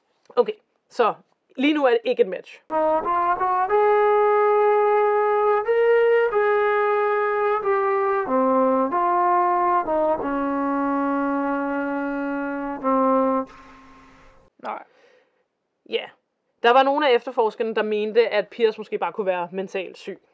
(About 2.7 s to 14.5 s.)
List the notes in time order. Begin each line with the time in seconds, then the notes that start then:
2.70 D#4
3.03 F4
3.38 F#4
3.69 G#4
5.64 A#4
6.31 G#4
7.62 G4
8.26 C4
8.90 F4
9.85 D#4
10.21 C#4
12.81 C4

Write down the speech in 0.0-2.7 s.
Okay, så lige nu er det ikke et match.